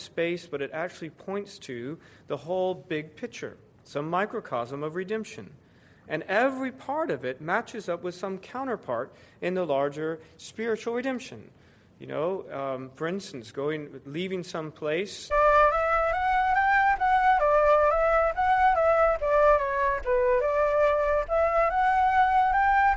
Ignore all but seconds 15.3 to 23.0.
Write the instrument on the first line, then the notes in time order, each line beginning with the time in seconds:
flute
15.30 D5
15.71 E5
16.12 F#5
16.55 G5
16.98 F#5
17.39 D5
17.90 E5
18.35 F#5
18.75 E5
19.21 D5
19.58 C#5
20.05 B4
20.40 D5
21.28 E5
21.69 F#5
22.52 G5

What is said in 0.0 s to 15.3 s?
space, but it actually points to the whole big picture, some microcosm of redemption. And every part of it matches up with some counterpart in the larger spiritual redemption. You know, um, for instance, going, leaving some place